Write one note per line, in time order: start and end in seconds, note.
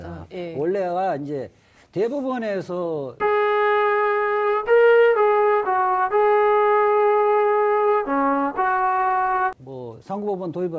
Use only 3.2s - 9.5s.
3.20 4.65 G#4
4.66 5.15 A#4
5.15 5.64 G#4
5.65 6.10 F#4
6.10 8.05 G#4
8.05 8.54 C#4
8.56 9.53 F#4